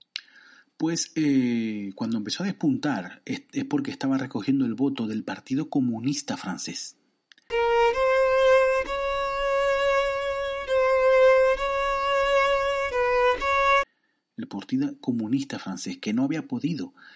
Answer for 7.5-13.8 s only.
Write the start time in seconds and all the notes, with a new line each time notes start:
7.50 A#4
7.93 C5
8.86 C#5
10.67 C5
11.57 C#5
12.91 B4
13.40 C#5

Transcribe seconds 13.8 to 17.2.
El Partido Comunista francés, que no había podido